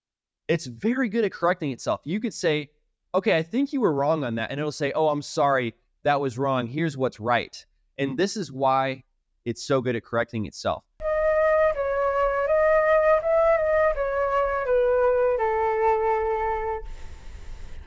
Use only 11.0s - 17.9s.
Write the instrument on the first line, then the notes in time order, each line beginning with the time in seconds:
flute
11.00 D#5
11.75 C#5
12.47 D#5
13.22 E5
13.57 D#5
13.95 C#5
14.65 B4
15.38 A4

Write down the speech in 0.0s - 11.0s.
it's very good at correcting itself. You could say, okay, I think you were wrong on that. And it'll say, oh, I'm sorry, that was wrong. Here's what's right. And this is why it's so good at correcting itself.